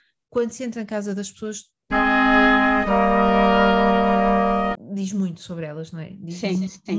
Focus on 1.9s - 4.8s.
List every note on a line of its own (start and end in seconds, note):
1.90 2.85 G#3
1.90 2.86 C4
1.90 2.86 G#4
1.90 4.75 D#5
2.85 4.75 G3
2.85 4.75 A#3
2.85 4.75 A#4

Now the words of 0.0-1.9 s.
quando se entra em casa das pessoas,